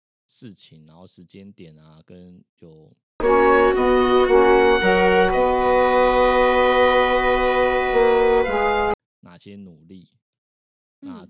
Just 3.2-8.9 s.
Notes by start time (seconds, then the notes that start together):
3.20 A#3 C#4 F#4 C#5
3.73 B3 D#5
4.27 A#3 C#4 F#5
4.80 F#3 F#4 A#4
5.29 B3 B4 D#5
7.92 A#3
8.43 G#3 G#4 F5